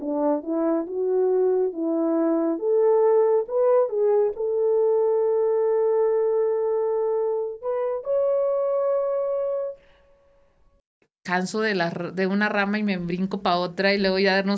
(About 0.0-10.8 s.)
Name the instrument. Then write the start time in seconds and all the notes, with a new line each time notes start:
horn
0.00 D4
0.42 E4
0.86 F#4
1.73 E4
2.58 A4
3.47 B4
3.89 G#4
4.36 A4
7.61 B4
8.04 C#5